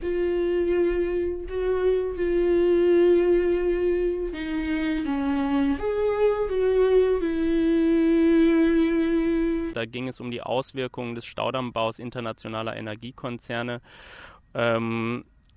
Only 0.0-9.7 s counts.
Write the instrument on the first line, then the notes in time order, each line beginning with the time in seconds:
viola
0.02 F4
1.49 F#4
2.17 F4
4.33 D#4
5.05 C#4
5.78 G#4
6.49 F#4
7.20 E4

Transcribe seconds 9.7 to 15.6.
Da ging es um die Auswirkungen des Staudammbaus internationaler Energiekonzerne ähm,